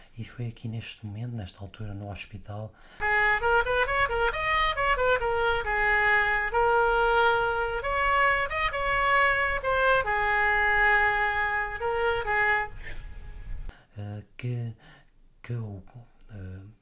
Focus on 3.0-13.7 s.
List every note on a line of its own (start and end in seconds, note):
3.00 3.41 G#4
3.41 3.63 A#4
3.65 3.86 B4
3.86 4.08 C#5
4.09 4.31 A#4
4.32 4.75 D#5
4.75 4.97 C#5
4.97 5.19 B4
5.20 5.64 A#4
5.64 6.52 G#4
6.52 7.82 A#4
7.82 8.49 C#5
8.49 8.71 D#5
8.71 9.60 C#5
9.63 10.04 C5
10.04 11.80 G#4
11.80 12.24 A#4
12.24 12.69 G#4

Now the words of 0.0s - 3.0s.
E foi aqui neste momento, nesta altura, no hospital,